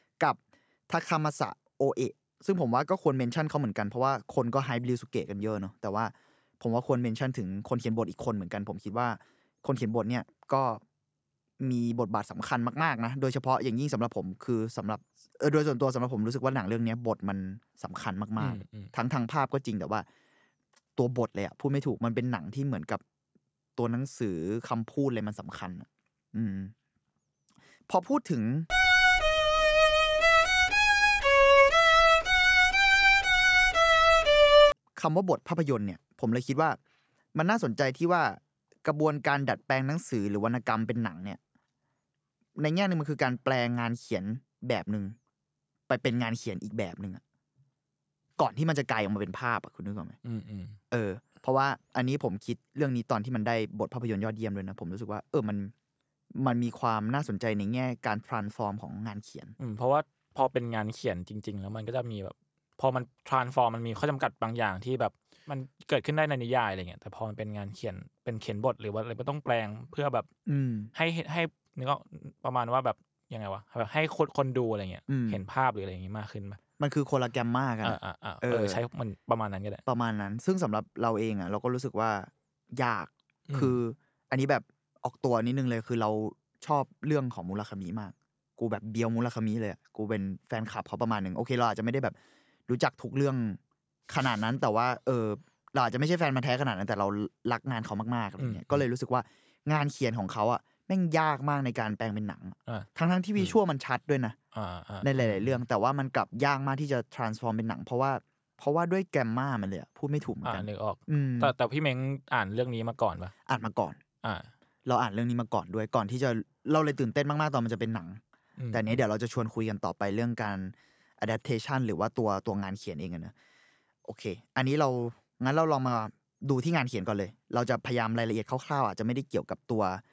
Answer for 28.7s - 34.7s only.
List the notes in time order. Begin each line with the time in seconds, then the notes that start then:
28.70 F#5
29.20 D#5
30.20 E5
30.45 F#5
30.70 G#5
31.22 C#5
31.70 E5
32.25 F#5
32.72 G5
33.23 F#5
33.74 E5
34.25 D5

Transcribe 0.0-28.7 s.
กับทาคามาสะโอเอะ ซึ่งผมว่าก็ควร mention เขาเหมือนกัน เพราะว่าคนก็ hype ริวสุเกะกันเยอะเนาะแต่ว่า ผมว่าควร mention ถึงคนเขียนบทอีกคนเหมือนกัน ผมคิดว่า คนเขียนบทเนี่ยก็มีบทบาทสำคัญมากๆนะโดยเฉพาะอย่างยิ่งสำหรับผมคือสำหรับเออโดยส่วนตัวสำหรับผมรู้สึกว่าหนังเรื่องเนี้ยบทมันสำคัญมากอืมอืมๆทั้งทางภาพก็จริงแต่ว่าตัวบทเลยอะพูดไม่ถูกมันเป็นหนังที่เหมือนกับตัวหนังสือคำพูดเลยมันสำคัญอะอืมพอพูดถึง